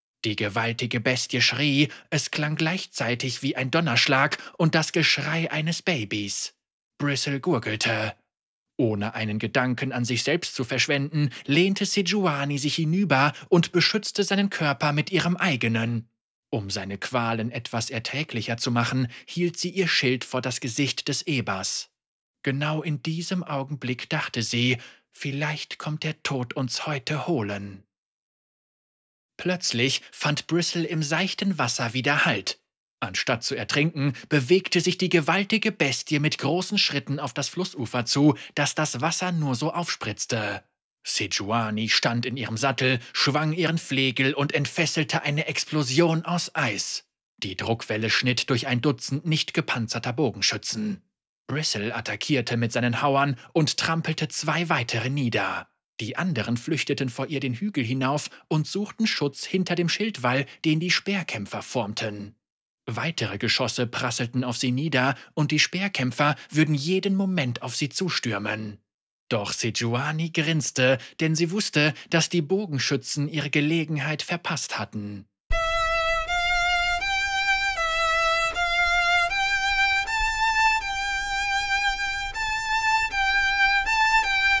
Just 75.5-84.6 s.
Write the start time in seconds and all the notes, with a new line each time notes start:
75.51 E5
76.27 F5
77.00 G5
77.76 E5
78.54 F5
79.29 G5
80.06 A5
80.81 G5
82.34 A5
83.10 G5
83.85 A5
84.23 G5